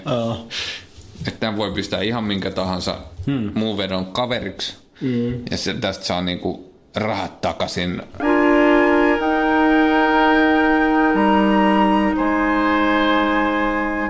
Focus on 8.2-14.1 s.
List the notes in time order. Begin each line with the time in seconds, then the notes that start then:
8.20 D4 F4 A#4 G#5
9.17 D#4 G5
11.14 G3 A#5
12.16 G#3 C5 G#5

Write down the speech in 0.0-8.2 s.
Joo. Että tämän voi pistää ihan minkä tahansa hmm. muun vedon kaveriksi. Hmm. Ja se, tästä saa niinku rahat takaisin